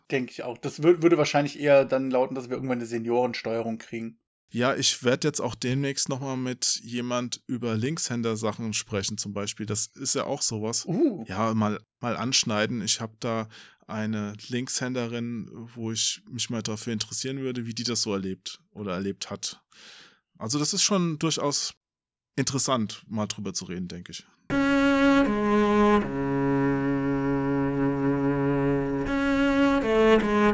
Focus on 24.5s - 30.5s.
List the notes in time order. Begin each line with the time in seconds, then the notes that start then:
24.50 C#4
25.25 G#3
26.02 C#3
29.07 C#4
29.82 A3
30.21 G#3